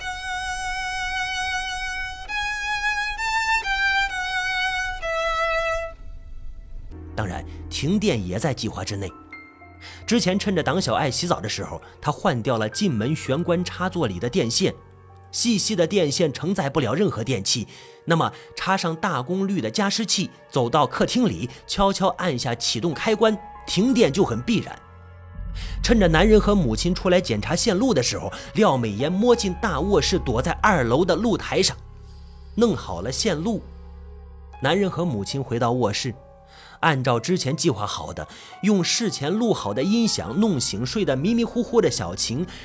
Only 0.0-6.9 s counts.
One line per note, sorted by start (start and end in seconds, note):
0.00 2.27 F#5
2.28 3.17 G#5
3.17 3.62 A5
3.63 4.08 G5
4.09 5.00 F#5
5.01 5.92 E5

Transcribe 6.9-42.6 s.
当然，停电也在计划之内。之前趁着党小爱洗澡的时候，他换掉了进门玄关插座里的电线。细细的电线承载不了任何电器，那么插上大功率的加湿器，走到客厅里，悄悄按下启动开关，停电就很必然。趁着男人和母亲出来检查线路的时候，廖美妍摸进大卧室，躲在二楼的露台上，弄好了线路。男人和母亲回到卧室。按照之前计划好的，用事前录好的音响弄醒睡得迷迷糊糊的小晴，